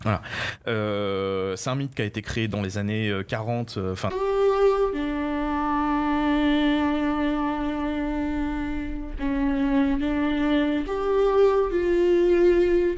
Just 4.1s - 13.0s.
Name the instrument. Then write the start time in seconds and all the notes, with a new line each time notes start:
viola
4.10 G4
4.93 D4
9.19 C#4
10.00 D4
10.86 G4
11.70 F4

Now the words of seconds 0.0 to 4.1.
Euh, c'est un mythe qui a été créé dans les années euh, 40, euh, enfin